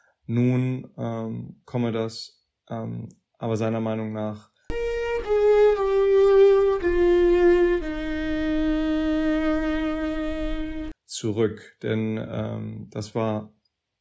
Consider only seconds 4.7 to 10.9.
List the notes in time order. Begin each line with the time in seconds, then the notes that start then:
4.70 A#4
5.24 G#4
5.76 G4
6.81 F4
7.81 D#4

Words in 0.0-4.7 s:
Nun ähm, komme das ähm, aber seiner Meinung nach